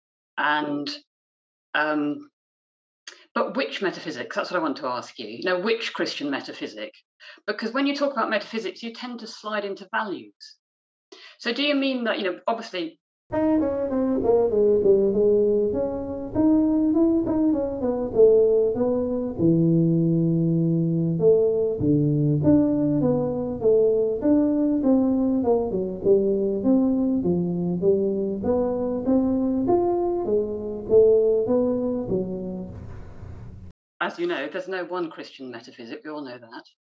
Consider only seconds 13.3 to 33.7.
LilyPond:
\new Staff \with { instrumentName = "tuba" } { \time 4/4 \tempo 4 = 99 dis'8 cis'8 c'8 ais8 gis8 g8 gis4 | cis'4 dis'4 e'8 dis'8 cis'8 b8 | a4 b4 e2~ | e4 a4 d4 d'4 |
b4 a4 d'4 c'4 | ais8 fis8 g4 c'4 f4 | g4 b4 c'4 f'4 | gis4 a4 b4 fis4 | }